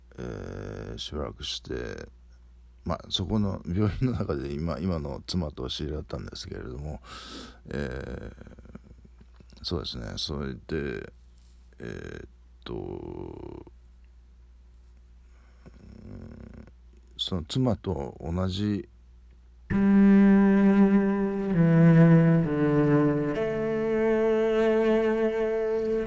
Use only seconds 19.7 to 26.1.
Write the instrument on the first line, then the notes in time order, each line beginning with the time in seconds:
cello
19.72 G3
21.53 E3
22.44 D3
23.34 A3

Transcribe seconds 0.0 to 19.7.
えー、しばらくしてまあそこの病院の中で今今の妻と知り合ったんですけれども、えー、そうですね。それでえー、とその妻と同じ